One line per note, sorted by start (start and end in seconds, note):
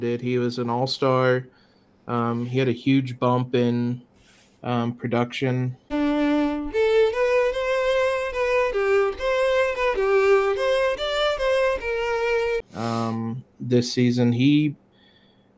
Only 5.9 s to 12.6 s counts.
5.90 6.71 D4
6.72 7.12 A4
7.12 7.52 B4
7.52 8.32 C5
8.32 8.72 B4
8.72 9.13 G4
9.18 9.75 C5
9.75 9.95 B4
9.95 10.56 G4
10.56 10.96 C5
10.97 11.37 D5
11.37 11.78 C5
11.80 12.60 A#4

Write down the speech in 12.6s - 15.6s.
um, this season. He